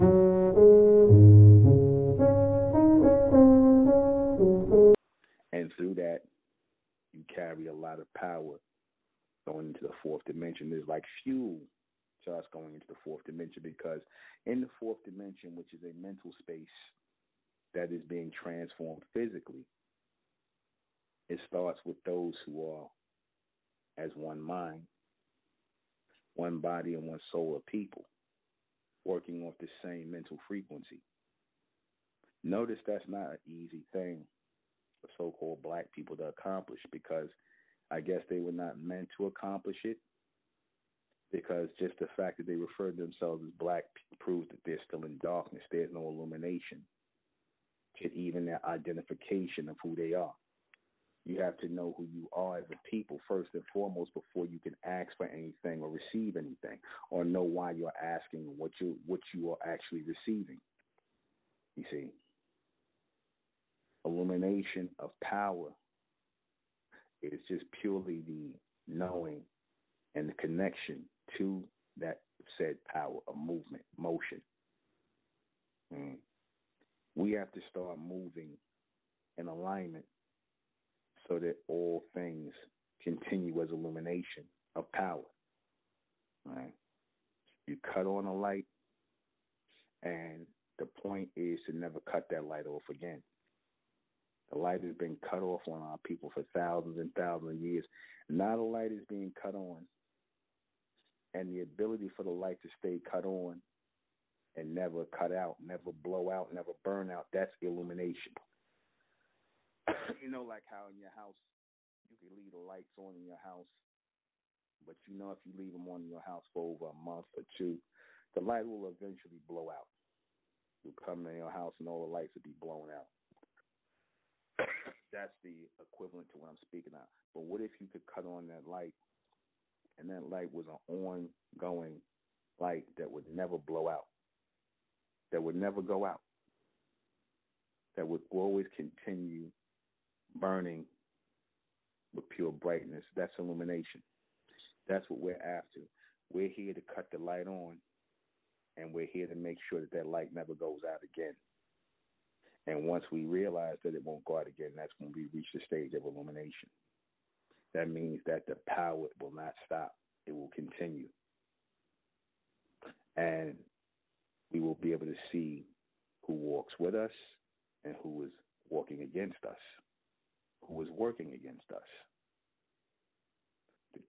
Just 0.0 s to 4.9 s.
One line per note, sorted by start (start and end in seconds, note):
0.00 0.55 F#3
0.55 1.09 G#3
1.09 1.64 G#2
1.64 2.18 C#3
2.18 2.73 C#4
2.73 3.01 D#4
3.03 3.30 C#4
3.31 3.85 C4
3.85 4.38 C#4
4.38 4.65 F#3
4.70 4.95 G#3